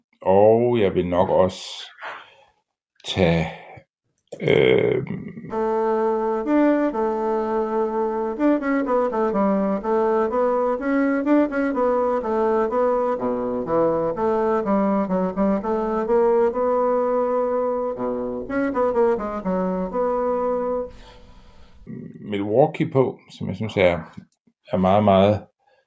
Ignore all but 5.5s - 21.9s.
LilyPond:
\new Staff \with { instrumentName = "bassoon" } { \time 4/4 \tempo 4 = 125 a2 d'4 a4~ | a2 d'8 cis'8 b8 a8 | g4 a4 b4 cis'4 | d'8 cis'8 b4 a4 b4 |
b,4 e4 a4 g4 | fis8 g8 a4 ais4 b4~ | b2 b,4 cis'8 b8 | ais8 gis8 fis4 b2 | }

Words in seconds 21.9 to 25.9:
Milwaukee på, som jeg synes er, er meget, meget